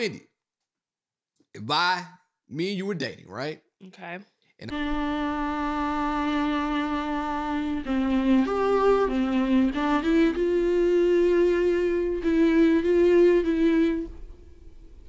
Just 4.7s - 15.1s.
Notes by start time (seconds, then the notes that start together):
4.70 D4
7.85 C4
8.46 G4
9.08 C4
9.74 D4
10.02 E4
10.34 F4
12.23 E4
12.82 F4
13.44 E4